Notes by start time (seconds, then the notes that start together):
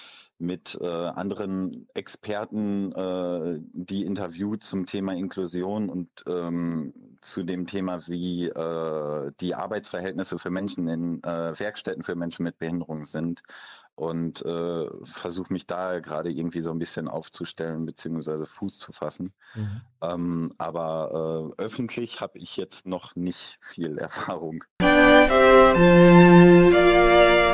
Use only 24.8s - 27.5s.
24.80 B3 D4 D5 G5
25.27 C4 G4 C5 E5
25.74 F3 F4 A5
26.71 A#3 D5 F5